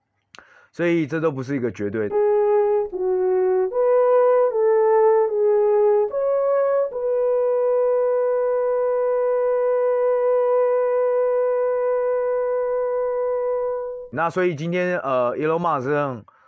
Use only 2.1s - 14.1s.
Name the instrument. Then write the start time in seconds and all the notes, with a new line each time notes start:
horn
2.10 G#4
2.92 F#4
3.71 B4
4.51 A4
5.28 G#4
6.10 C#5
6.91 B4